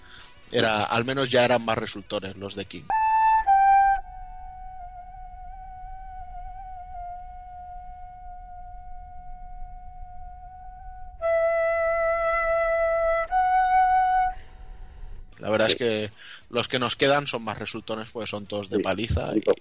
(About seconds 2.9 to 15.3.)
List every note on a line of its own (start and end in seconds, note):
2.90 3.42 A5
3.45 3.97 G5
3.97 11.20 F#5
11.20 13.27 E5
13.29 14.33 F#5